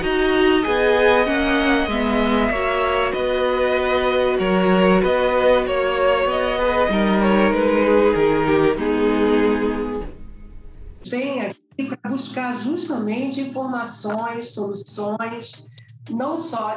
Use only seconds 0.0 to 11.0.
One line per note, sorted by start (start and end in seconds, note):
0.00 0.65 D#4
0.00 0.62 F#4
0.00 2.51 D#5
0.00 0.63 A#5
0.63 1.27 B3
0.63 1.25 G#4
0.63 1.26 G#5
1.25 1.87 A#3
1.25 1.87 C#4
1.25 1.88 F#5
1.87 2.49 G#3
1.87 2.54 B3
1.87 3.12 E5
2.49 3.12 A#3
2.49 6.58 F#4
2.49 3.12 C#5
3.12 4.39 B3
3.12 4.37 B4
3.12 4.37 D#5
4.39 5.01 F#3
4.39 5.01 A#4
4.39 5.01 C#5
5.01 5.66 B3
5.01 5.64 B4
5.01 5.66 D#5
5.66 6.25 A#3
5.66 6.58 C#5
5.66 6.29 C#5
6.25 6.87 B3
6.25 7.22 D#5
6.58 6.89 G#4
6.58 6.89 B4
6.88 7.51 G3
6.88 8.77 D#4
6.88 7.84 A#4
7.22 7.53 C#5
7.51 8.13 G#3
7.51 8.14 B4
7.84 8.46 G#4
8.14 8.75 D#3
8.14 8.77 A#4
8.46 8.76 G4
8.75 10.00 G#3
8.75 10.02 B3
8.75 10.01 D#4
8.75 10.04 G#4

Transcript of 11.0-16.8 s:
vêm aqui para buscar justamente informações, soluções, não só